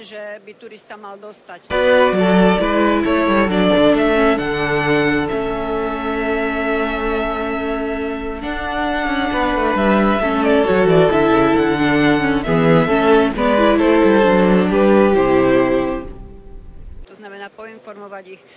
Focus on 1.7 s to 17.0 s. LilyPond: <<
  \new Staff \with { instrumentName = "violin" } { \time 4/4 \tempo 4 = 134 d''2. cis''4 | d''4 e''4 fis''2 | e''1~ | e''2. fis''4~ |
fis''2 e''4. d''8 | cis''8 d''8 e''4 fis''2 | e''2 d''4 c''4~ | c''4 b'4 c''2 | }
  \new Staff \with { instrumentName = "violin" } { \time 4/4 b'4 a'4 b'4 a'4~ | a'1~ | a'1~ | a'1~ |
a'4 b'2 a'4~ | a'1 | gis'4 a'4 b'4 a'4~ | a'4 g'2. | }
  \new Staff \with { instrumentName = "viola" } { \time 4/4 fis'2 e'2 | d'4. cis'8 d'2 | cis'1~ | cis'2. d'4~ |
d'2. cis'4 | fis'4 e'4. d'4 cis'8 | b4 cis'4 b8 e'4. | d'2 e'2 | }
  \new Staff \with { instrumentName = "cello" } { \time 4/4 b4 fis4 gis4 a8 g8 | fis8 d8 a4 d2 | a1~ | a2. d'4~ |
d'8 cis'8 b8 a8 g4 a4 | fis8 e8 d8 cis8 d2 | e4 a4 gis4 a8 g8 | fis4 g4 c2 | }
>>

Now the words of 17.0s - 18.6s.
To znamená poinformovať ich